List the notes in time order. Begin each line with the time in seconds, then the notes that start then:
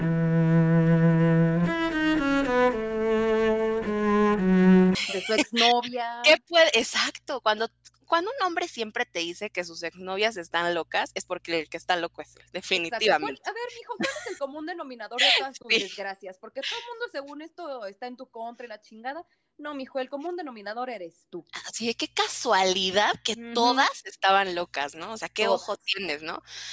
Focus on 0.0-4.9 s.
0.00 E3
1.66 E4
1.91 D#4
2.18 C#4
2.45 B3
2.71 A3
3.85 G#3
4.38 F#3